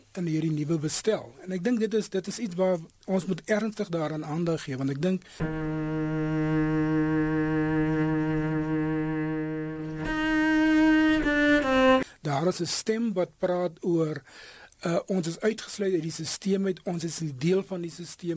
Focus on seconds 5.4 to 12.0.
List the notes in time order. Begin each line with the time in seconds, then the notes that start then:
5.40 D#3
10.05 D#4
11.23 D4
11.62 C4